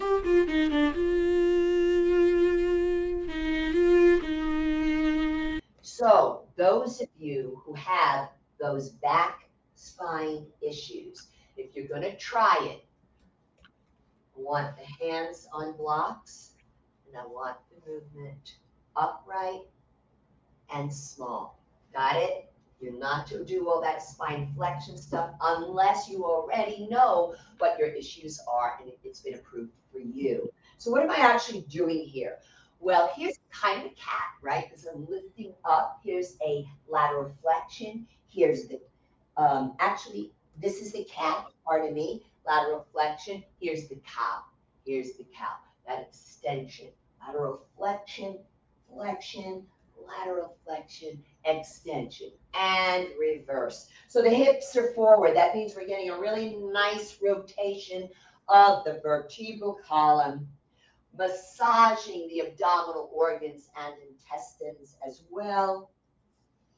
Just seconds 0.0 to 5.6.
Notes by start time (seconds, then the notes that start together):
0.00 G4
0.24 F4
0.47 D#4
0.70 D4
0.94 F4
3.28 D#4
3.73 F4
4.22 D#4